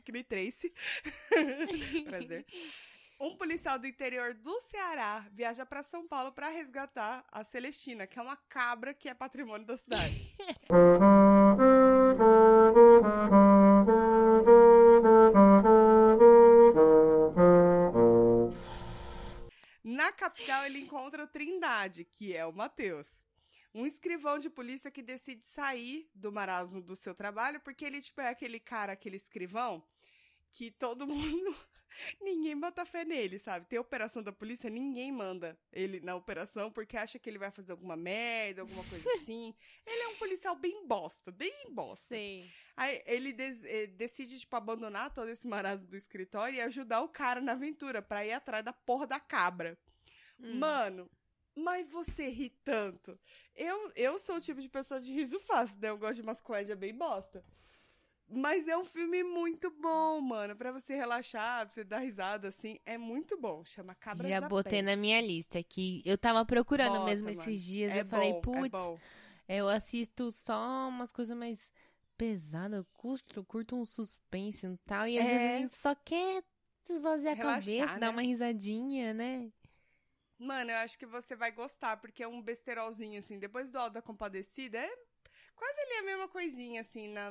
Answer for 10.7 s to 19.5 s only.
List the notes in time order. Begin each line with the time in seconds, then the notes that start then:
10.70 F3
10.98 G3
11.57 C4
12.18 A3
12.72 A#3
13.01 G#3
13.29 G3
13.85 A3
14.44 A#3
15.01 A3
15.33 G3
15.62 A3
16.17 A#3
16.73 D#3
17.36 F3
17.91 A#2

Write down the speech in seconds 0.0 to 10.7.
que nem Tracy. Prazer. Um policial do interior do Ceará viaja pra São Paulo pra resgatar a Celestina, que é uma cabra que é patrimônio da cidade.